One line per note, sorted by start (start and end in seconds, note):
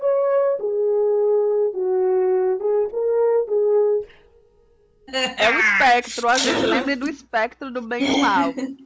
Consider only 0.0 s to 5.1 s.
0.00 0.58 C#5
0.59 1.73 G#4
1.73 2.59 F#4
2.59 2.88 G#4
2.92 3.47 A#4
3.47 4.05 G#4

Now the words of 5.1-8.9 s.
É o espectro, a gente lembra do espectro do bem e do mal.